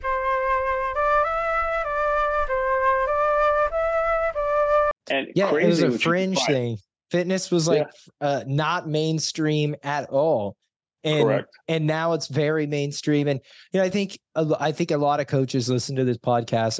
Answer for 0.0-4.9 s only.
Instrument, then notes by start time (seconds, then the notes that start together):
flute
0.02 C5
0.94 D5
1.24 E5
1.84 D5
2.48 C5
3.06 D5
3.71 E5
4.34 D5